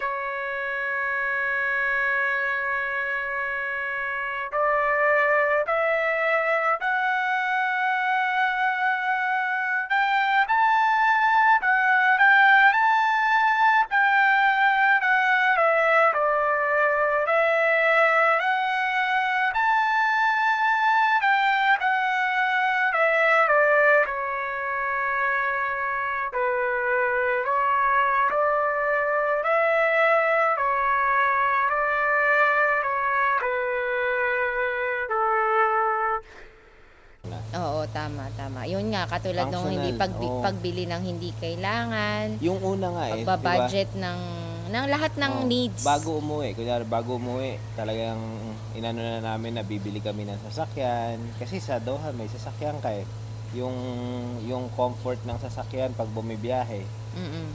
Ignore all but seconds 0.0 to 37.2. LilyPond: \new Staff \with { instrumentName = "trumpet" } { \time 4/4 \tempo 4 = 53 cis''1 | d''4 e''4 fis''2~ | fis''8. g''8 a''4 fis''8 g''8 a''8.~ | a''16 g''4 fis''8 e''8 d''4 e''8.~ |
e''16 fis''4 a''4. g''8 fis''8.~ | fis''16 e''8 d''8 cis''2 b'8.~ | b'16 cis''8. d''4 e''4 cis''4 | d''4 cis''8 b'4. a'4 | }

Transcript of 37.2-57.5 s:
na. Oo, tama, tama. Yun nga, katulad nung hindi Functional, pagbi- oo. pagbili ng hindi kailangan, Yung una nga eh, pagbabudget ng, ng lahat ng Oo, needs. Bago umuwi, kunyari bago umuwi, talagang inano na namin na bibili kami ng sasakyan. Kasi sa Doha may sasakyan ka eh. Yung, yung comfort ng sasakyan pag bumibiyahe. Mm-mm.